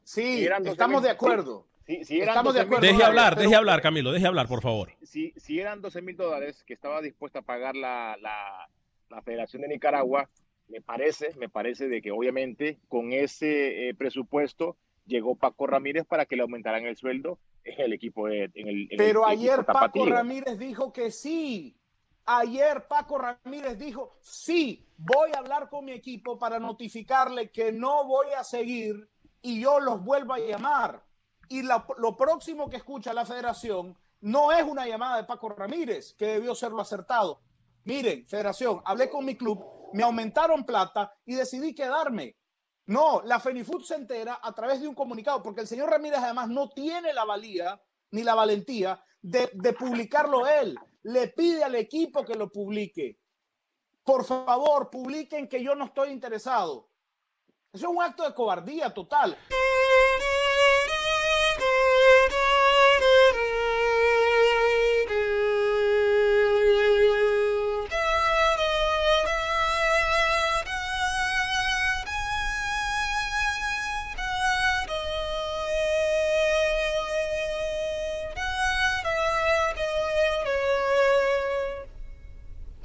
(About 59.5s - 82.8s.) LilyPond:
\new Staff \with { instrumentName = "violin" } { \time 4/4 \tempo 4 = 86 c''4 cis''4 dis''4 c''4 | cis''4 c''8 ais'2~ ais'8 | gis'1 | e''4 dis''4 e''2 |
fis''2 gis''2~ | gis''4 fis''4 dis''2~ | dis''2. fis''4 | e''4 dis''4 cis''2 | }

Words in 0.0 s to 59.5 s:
Sí, estamos de acuerdo. Si, Estamos de acuerdo. Deje hablar, deje hablar, Camilo, deje hablar, por favor. Si, si eran 12 mil dólares que estaba dispuesta a pagar la, la, Federación de Nicaragua, me parece, me parece de que obviamente con ese eh, presupuesto llegó Paco Ramírez para que le aumentaran el sueldo en el equipo de, en el, Pero ayer Paco Ramírez dijo que sí. Ayer Paco Ramírez dijo, sí, voy a hablar con mi equipo para notificarle que no voy a seguir y yo los vuelvo a llamar. Y lo próximo que escucha la federación no es una llamada de Paco Ramírez, que debió ser lo acertado. Miren, federación, hablé con mi club, me aumentaron plata y decidí quedarme. No, la Fenifood se entera a través de un comunicado, porque el señor Ramírez además no tiene la valía ni la valentía de publicarlo él. Le pide al equipo que lo publique. Por favor, publiquen que yo no estoy interesado. Eso es un acto de cobardía total.